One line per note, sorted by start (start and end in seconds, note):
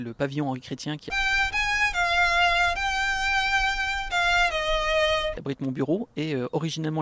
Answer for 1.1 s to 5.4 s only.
1.10 1.51 G5
1.52 1.93 G#5
1.93 2.75 F5
2.75 4.10 G5
4.10 4.50 F5
4.50 5.33 D#5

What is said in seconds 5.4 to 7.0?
abrite mon bureau est euh, originellement